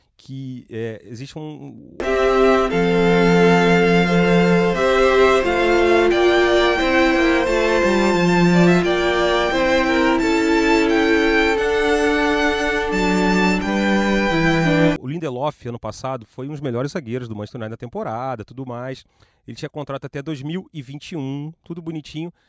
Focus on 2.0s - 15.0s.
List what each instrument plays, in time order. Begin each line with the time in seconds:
2.00 cello C4, viola C4, violin G4 E5
2.70 cello F3, violin A4 F5
4.05 viola A4, violin C5
4.73 cello C4, viola G4, violin E5
5.42 cello A3, viola F4, violin F5
6.09 cello A#3, violin D5 G5
6.77 cello C4, viola E4, violin C5
7.15 cello A#3
7.46 cello A3, viola F4, violin A5
7.84 cello G3
8.13 cello F3
8.53 violin D5
8.66 violin E5
8.83 cello A#3, violin D5 G5
9.51 cello C4, viola E4, violin C5
9.87 violin A#4
10.18 cello C#4, violin A4 A5
10.89 violin G5
11.57 viola D4, cello D4, violin F#5
12.91 cello F#3, violin A5
13.61 cello G3, violin B4 G5
14.30 cello E3, viola E4
14.64 viola D4